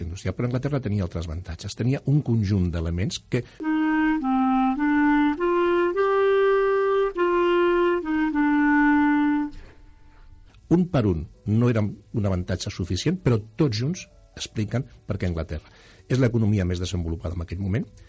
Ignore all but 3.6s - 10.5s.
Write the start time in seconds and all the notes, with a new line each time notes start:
3.60 D#4
4.19 C4
4.76 D4
5.37 F4
5.94 G4
7.15 F4
8.01 D#4
8.31 D4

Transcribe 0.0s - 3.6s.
industrial. Però Anglaterra tenia altres avantatges. Tenia un conjunt d'elements que,